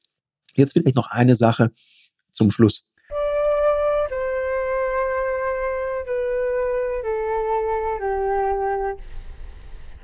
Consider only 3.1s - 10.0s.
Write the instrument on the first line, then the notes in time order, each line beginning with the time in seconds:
flute
3.10 D5
4.10 C5
6.05 B4
7.03 A4
7.99 G4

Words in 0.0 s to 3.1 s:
Jetzt vielleicht noch eine Sache zum Schluss,